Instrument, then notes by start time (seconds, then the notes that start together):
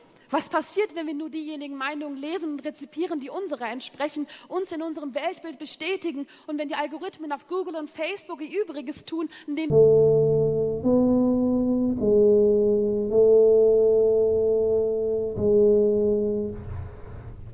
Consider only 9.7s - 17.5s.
tuba
9.70 A3
10.83 B3
12.00 G#3
13.10 A3
15.37 G#3